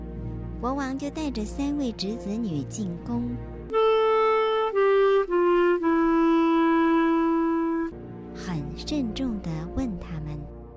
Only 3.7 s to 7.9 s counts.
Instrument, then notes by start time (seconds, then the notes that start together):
clarinet
3.70 A4
4.72 G4
5.27 F4
5.79 E4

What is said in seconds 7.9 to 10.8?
很慎重的问他们